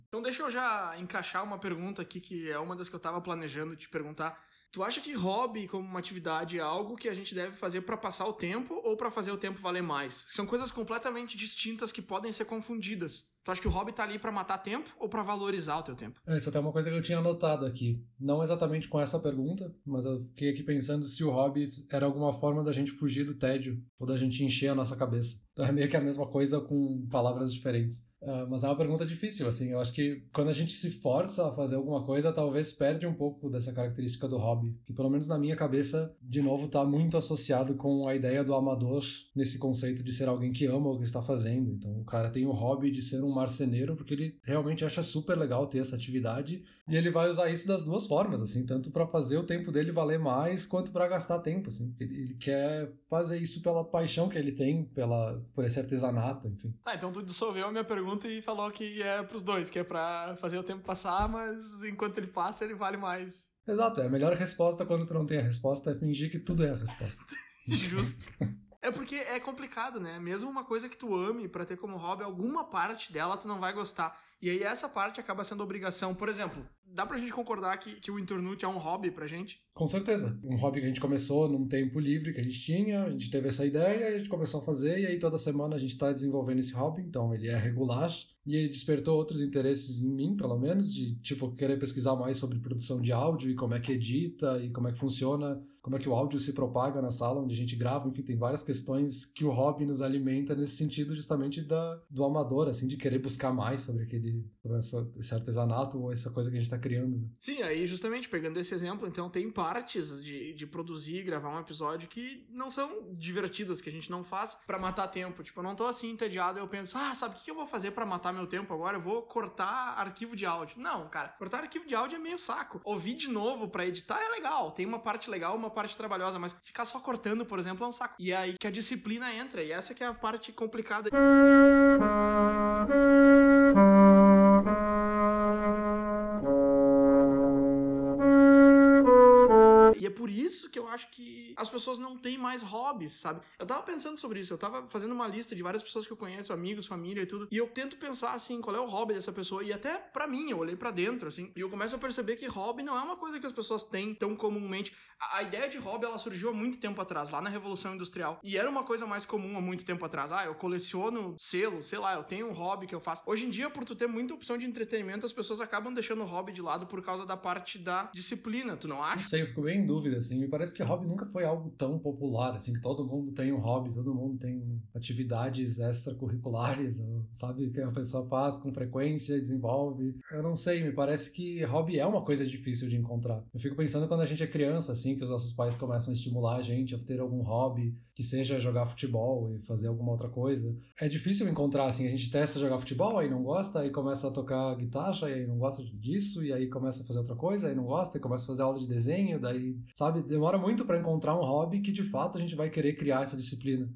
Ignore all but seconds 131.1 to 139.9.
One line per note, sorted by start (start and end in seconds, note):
131.12 131.98 C#4
131.98 132.86 G#3
132.86 133.74 C#4
133.74 134.62 G3
134.65 136.41 G#3
136.41 138.17 C#3
138.17 139.03 C#4
139.03 139.47 B3
139.47 139.91 A3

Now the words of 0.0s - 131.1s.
Então deixa eu já encaixar uma pergunta aqui, que é uma das que eu tava planejando te perguntar. Tu acha que hobby como uma atividade é algo que a gente deve fazer para passar o tempo ou para fazer o tempo valer mais? São coisas completamente distintas que podem ser confundidas. Tu acha que o hobby tá ali para matar tempo ou para valorizar o teu tempo? Essa é, até uma coisa que eu tinha anotado aqui. Não exatamente com essa pergunta, mas eu fiquei aqui pensando se o hobby era alguma forma da gente fugir do tédio ou da gente encher a nossa cabeça. Então é meio que a mesma coisa com palavras diferentes. Uh, mas é uma pergunta difícil, assim. Eu acho que quando a gente se força a fazer alguma coisa, talvez perde um pouco dessa característica do hobby. Que pelo menos na minha cabeça, de novo, tá muito associado com a ideia do amador nesse conceito de ser alguém que ama o que está fazendo. Então o cara tem o hobby de ser um marceneiro, porque ele realmente acha super legal ter essa atividade e ele vai usar isso das duas formas, assim, tanto para fazer o tempo dele valer mais quanto para gastar tempo, assim. Ele, ele, quer fazer isso pela paixão que ele tem, pela por esse artesanato, enfim. Ah, então tu dissolveu a minha pergunta e falou que é pros dois, que é para fazer o tempo passar, mas enquanto ele passa, ele vale mais. Exato, é a melhor resposta quando tu não tem a resposta é fingir que tudo é a resposta. Justo. É porque é complicado, né? Mesmo uma coisa que tu ame para ter como hobby, alguma parte dela tu não vai gostar. E aí essa parte acaba sendo obrigação. Por exemplo, dá pra gente concordar que, que o Internute é um hobby pra gente? Com certeza. Um hobby que a gente começou num tempo livre que a gente tinha, a gente teve essa ideia, a gente começou a fazer, e aí toda semana a gente tá desenvolvendo esse hobby, então ele é regular. E ele despertou outros interesses em mim, pelo menos, de tipo querer pesquisar mais sobre produção de áudio e como é que edita e como é que funciona como é que o áudio se propaga na sala onde a gente grava, enfim, tem várias questões que o hobby nos alimenta nesse sentido justamente da, do amador, assim, de querer buscar mais sobre aquele sobre essa, esse artesanato ou essa coisa que a gente tá criando. Sim, aí justamente pegando esse exemplo, então tem partes de, de produzir e gravar um episódio que não são divertidas, que a gente não faz para matar tempo. Tipo, eu não tô assim entediado, eu penso, ah, sabe o que eu vou fazer para matar meu tempo agora? Eu vou cortar arquivo de áudio. Não, cara, cortar arquivo de áudio é meio saco. Ouvir de novo para editar é legal, tem uma parte legal, uma parte trabalhosa, mas ficar só cortando, por exemplo, é um saco. E é aí que a disciplina entra, e essa que é a parte complicada.